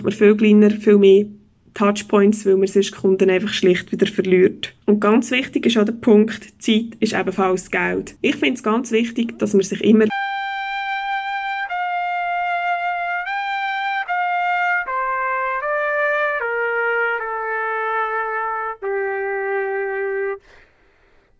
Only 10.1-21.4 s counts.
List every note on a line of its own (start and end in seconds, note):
10.10 11.68 G5
11.69 13.25 F5
13.25 14.04 G5
14.07 14.86 F5
14.86 15.61 C5
15.61 16.40 D5
16.40 17.19 A#4
17.19 18.77 A4
18.82 20.40 G4